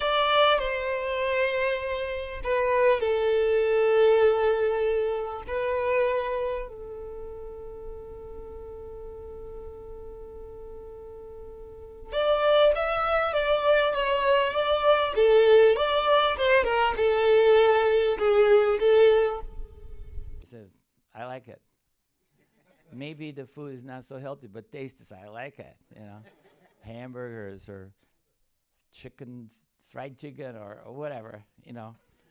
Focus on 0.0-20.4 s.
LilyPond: \new Staff \with { instrumentName = "violin" } { \time 4/4 \tempo 4 = 99 d''4 c''2. | b'4 a'2.~ | a'4 b'2 a'4~ | a'1~ |
a'1 | d''4 e''4 d''4 cis''4 | d''4 a'4 d''4 c''8 ais'8 | a'2 gis'4 a'4 | }